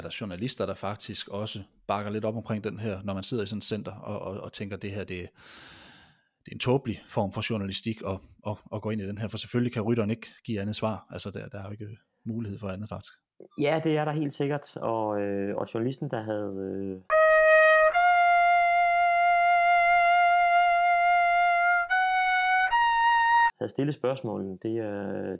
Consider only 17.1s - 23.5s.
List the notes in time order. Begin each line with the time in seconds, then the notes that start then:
17.10 D#5
17.93 F5
21.89 F#5
22.70 A#5